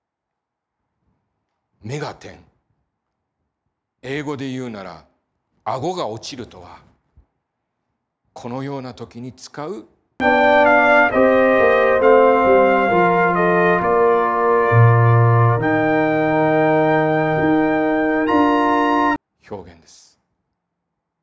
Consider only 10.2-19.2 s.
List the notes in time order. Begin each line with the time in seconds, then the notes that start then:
10.20 B3 D4 D5 G5
10.65 F5
11.11 C4 G4 C5 D#5
11.59 A#3
11.99 A3 C4 F5
12.45 G3
12.88 F3 F4 A#4
13.35 A4 D#5
13.81 A#3 A#4 D5
14.71 A#2
15.56 D#3 D#4 G5
17.39 D#4
18.27 D4 F4 A#5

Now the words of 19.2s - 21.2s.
表現です。